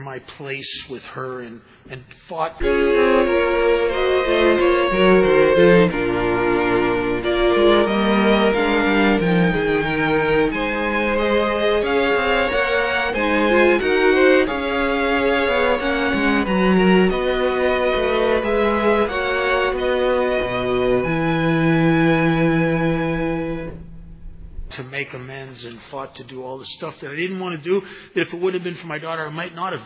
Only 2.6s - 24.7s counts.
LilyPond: <<
  \new Staff \with { instrumentName = "violin" } { \time 4/4 \tempo 4 = 91 cis''2 dis''4 cis''4 | c''4 ais'2 d''4 | dis''4 f''4 g''2 | gis''4 dis''4 f''4 fis''4 |
gis''4 fis''4 f''2 | fis''4 ais''4 dis''2 | e''4 fis''4 dis''2 | gis''1 | }
  \new Staff \with { instrumentName = "violin" } { \time 4/4 gis'4 ais'4 c''4. ais'8~ | ais'8 a'8 f'2 ais'4~ | ais'2~ ais'8 gis'8 ais'4 | c''2 cis''2 |
c''4 ais'8 c''8 cis''2~ | cis''4 b'8 ais'8 b'2~ | b'4 cis''4 b'2~ | b'1 | }
  \new Staff \with { instrumentName = "viola" } { \time 4/4 f'2 fis'8 f'4 fis'8~ | fis'8 f'16 dis'16 d'2 f'4 | ais4 d'4 dis'2~ | dis'4 gis'2 ais'4 |
dis'8 f'8 fis'4 gis'2 | cis'4 fis'2. | gis'4 fis'2. | e'1 | }
  \new Staff \with { instrumentName = "cello" } { \time 4/4 cis'8 c'8 ais4. a8 ais8 fis8 | dis8 f8 ais,2 ais8 gis8 | g4 gis8 g8 f8 dis4. | gis2 cis'8 c'8 ais4 |
gis4 dis'4 cis'4. b8 | ais8 gis8 fis4 b4~ b16 a8. | gis4 ais4 b4 b,4 | e1 | }
>>